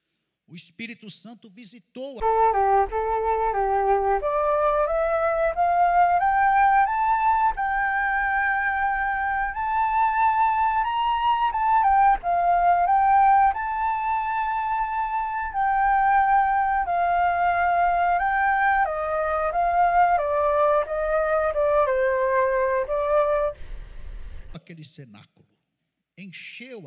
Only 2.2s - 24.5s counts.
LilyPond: \new Staff \with { instrumentName = "flute" } { \time 4/4 \tempo 4 = 90 a'8 g'8 a'4 g'4 d''4 | e''4 f''4 g''4 a''4 | g''2. a''4~ | a''4 ais''4 a''8 g''8 f''4 |
g''4 a''2. | g''2 f''2 | g''4 dis''4 f''4 d''4 | dis''4 d''8 c''4. d''4 | }